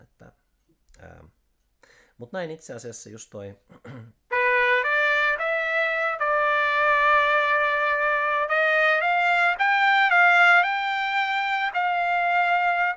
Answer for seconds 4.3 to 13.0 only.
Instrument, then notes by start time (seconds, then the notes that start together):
trumpet
4.31 B4
4.83 D5
5.38 E5
6.19 D5
8.48 D#5
9.01 F5
9.58 G5
10.10 F5
10.63 G5
11.74 F5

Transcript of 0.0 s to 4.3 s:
että mutta näin itse asiassa just toi,